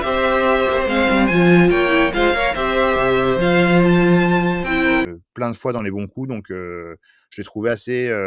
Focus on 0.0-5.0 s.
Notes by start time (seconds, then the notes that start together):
0.00 C4 G4 C5 E5
0.68 A#3
0.76 C4
0.86 G#3 C4 F5
1.10 G3
1.26 F3 F4 G#5
1.70 A#3 C#5 G5
1.88 E4
2.13 G#3 F4 C5 F5
2.33 A#3 A#4 C#5
2.54 C4 G4 C5 E5
2.95 C3
3.37 F3 F4 F5
3.83 A5
4.62 C4 E4 G5
4.83 A#4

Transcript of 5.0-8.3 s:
plein de fois dans les bons coups. Donc, je l'ai trouvé assez,